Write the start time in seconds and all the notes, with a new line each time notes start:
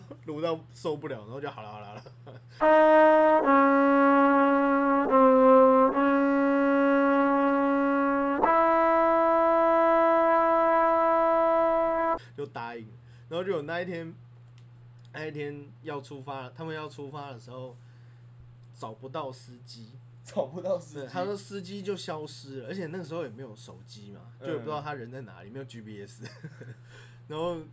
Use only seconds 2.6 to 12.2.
2.61 D#4
3.43 C#4
5.09 C4
5.92 C#4
8.44 E4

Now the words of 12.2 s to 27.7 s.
就答应。然后就有那一天，那一天要出发，他们要出发的时候找不到司机，找不到司，机。他说司机就消失了，而且那个时候也没有手机嘛，嗯就也不知道他人在哪里，没有 GPS。然后